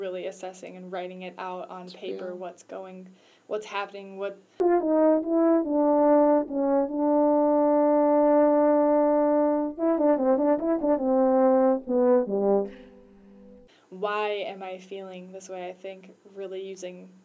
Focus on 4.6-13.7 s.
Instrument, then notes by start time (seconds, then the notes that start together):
horn
4.60 F4
4.81 D#4
5.22 E4
5.64 D4
6.47 C#4
6.88 D4
9.77 E4
9.98 D4
10.17 C4
10.37 D4
10.58 E4
10.81 D4
10.98 C4
11.87 B3
12.26 G3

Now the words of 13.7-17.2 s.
why am I feeling this way? I think really using